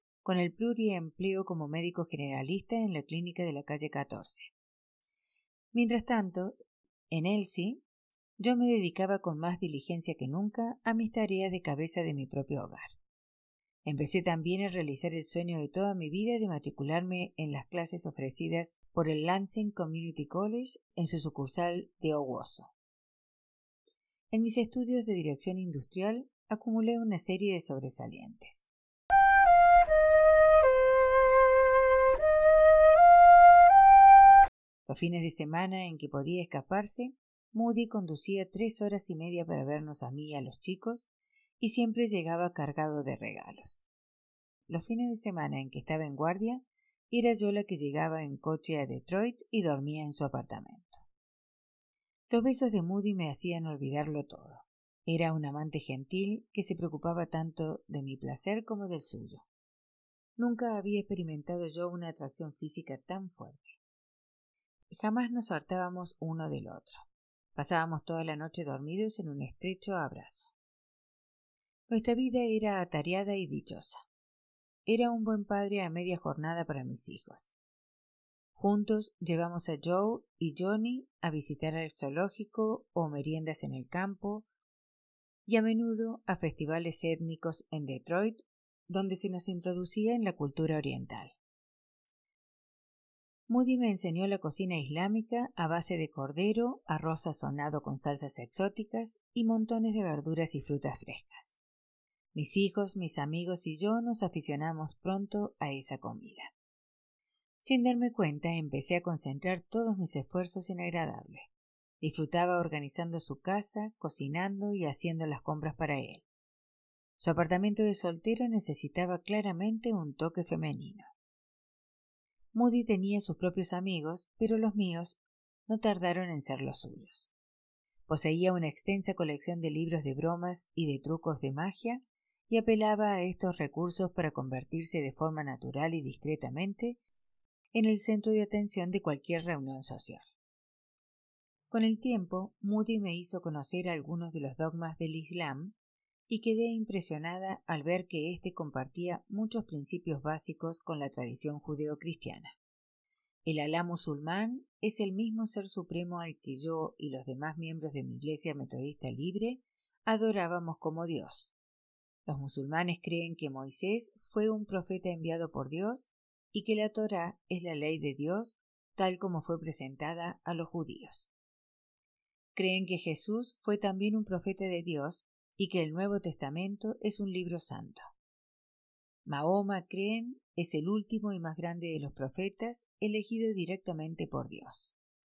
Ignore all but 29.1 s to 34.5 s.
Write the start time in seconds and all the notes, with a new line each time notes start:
29.10 G5
29.45 F5
29.87 D#5
30.62 C5
32.18 D#5
32.95 F5
33.68 G5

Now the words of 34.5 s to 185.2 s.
Los fines de semana en que podía escaparse, Moody conducía tres horas y media para vernos a mí y a los chicos, y siempre llegaba cargado de regalos. Los fines de semana en que estaba en guardia, era yo la que llegaba en coche a Detroit y dormía en su apartamento. Los besos de Moody me hacían olvidarlo todo. Era un amante gentil que se preocupaba tanto de mi placer como del suyo. Nunca había experimentado yo una atracción física tan fuerte. Jamás nos hartábamos uno del otro. Pasábamos toda la noche dormidos en un estrecho abrazo. Nuestra vida era atareada y dichosa. Era un buen padre a media jornada para mis hijos. Juntos llevamos a Joe y Johnny a visitar el zoológico o meriendas en el campo, y a menudo a festivales étnicos en Detroit, donde se nos introducía en la cultura oriental. Moody me enseñó la cocina islámica a base de cordero, arroz sazonado con salsas exóticas y montones de verduras y frutas frescas. Mis hijos, mis amigos y yo nos aficionamos pronto a esa comida. Sin darme cuenta, empecé a concentrar todos mis esfuerzos en agradarle. Disfrutaba organizando su casa, cocinando y haciendo las compras para él. Su apartamento de soltero necesitaba claramente un toque femenino. Moody tenía sus propios amigos, pero los míos no tardaron en ser los suyos. Poseía una extensa colección de libros de bromas y de trucos de magia y apelaba a estos recursos para convertirse de forma natural y discretamente en el centro de atención de cualquier reunión social. Con el tiempo, Moody me hizo conocer algunos de los dogmas del Islam y quedé impresionada al ver que éste compartía muchos principios básicos con la tradición judeocristiana. El Alá musulmán es el mismo ser supremo al que yo y los demás miembros de mi Iglesia Metodista Libre adorábamos como Dios. Los musulmanes creen que Moisés fue un profeta enviado por Dios y que la Torá es la ley de Dios tal como fue presentada a los judíos. Creen que Jesús fue también un profeta de Dios y que el Nuevo Testamento es un libro santo. Mahoma, creen, es el último y más grande de los profetas elegido directamente por Dios.